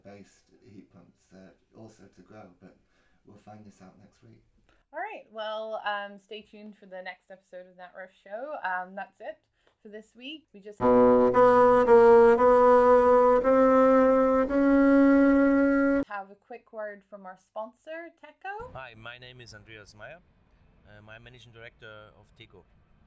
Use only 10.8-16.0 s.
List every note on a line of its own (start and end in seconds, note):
10.80 11.31 B2
11.33 11.85 B3
11.86 12.37 A#3
12.37 13.41 B3
13.43 14.47 C4
14.47 16.03 C#4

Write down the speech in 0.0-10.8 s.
based heat pumps uh, also to grow. But we'll find this out next week. All right. Well, um, stay tuned for the next episode of NatRef Show. Um, that's it for this week. We just